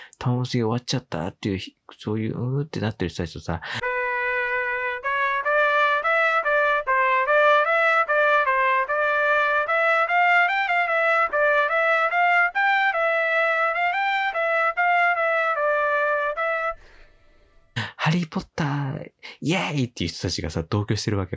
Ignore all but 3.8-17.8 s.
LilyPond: \new Staff \with { instrumentName = "trumpet" } { \time 4/4 \tempo 4 = 148 b'2. cis''4 | d''4. e''4 d''4 c''8~ | c''8 d''4 e''4 d''4 c''8~ | c''8 d''2 e''4 f''8~ |
f''8 g''8 f''8 e''4 d''4 e''8~ | e''8 f''4 g''4 e''4.~ | e''8 f''8 g''4 e''4 f''4 | e''4 d''2 e''4 | }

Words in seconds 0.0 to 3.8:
玉結び終わっちゃったっていう、そういう、うーってなってる人たちとさ、